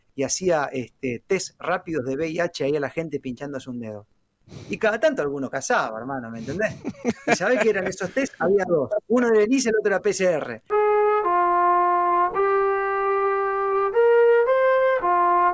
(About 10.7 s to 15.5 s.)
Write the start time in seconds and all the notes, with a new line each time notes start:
10.70 G#4
11.24 F4
12.35 G4
13.93 A#4
14.46 C5
15.01 F4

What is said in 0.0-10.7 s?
y hacía este, test rápidos de VIH ahí a la gente pinchándose un dedo. Y cada tanto alguno cazaba, hermano, ¿me entendés? ¿Y sabés qué eran esos test? Había dos. Uno era ELISA y el otro era PCR.